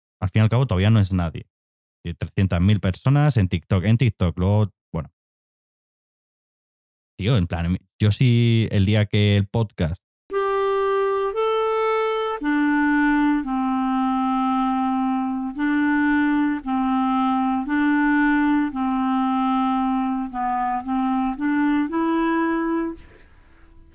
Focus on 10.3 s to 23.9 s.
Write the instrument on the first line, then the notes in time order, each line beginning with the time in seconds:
clarinet
10.30 G4
11.33 A4
12.41 D4
13.43 C4
15.54 D4
16.64 C4
17.66 D4
18.72 C4
20.30 B3
20.83 C4
21.36 D4
21.89 E4